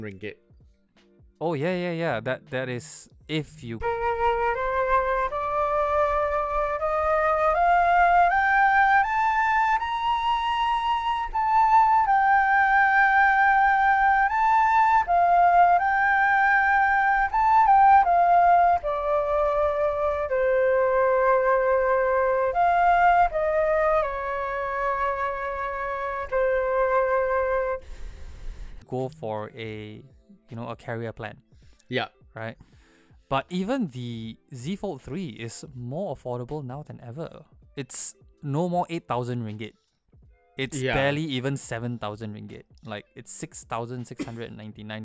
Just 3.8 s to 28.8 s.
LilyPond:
\new Staff \with { instrumentName = "flute" } { \time 4/4 \tempo 4 = 80 ais'4 c''4 d''2 | dis''4 f''4 g''4 a''4 | ais''2 a''4 g''4~ | g''2 a''4 f''4 |
g''2 a''8 g''8 f''4 | d''2 c''2~ | c''4 f''4 dis''4 cis''4~ | cis''2 c''2 | }